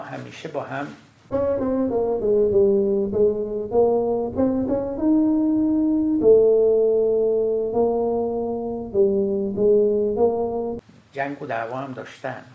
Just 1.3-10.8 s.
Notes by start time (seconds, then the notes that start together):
1.31 C#4
1.59 C4
1.90 A#3
2.20 G#3
2.51 G3
3.12 G#3
3.71 A#3
4.36 C4
4.68 C#4
4.97 D#4
6.21 A3
7.73 A#3
8.93 G3
9.56 G#3
10.16 A#3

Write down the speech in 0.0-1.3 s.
همیشه با هم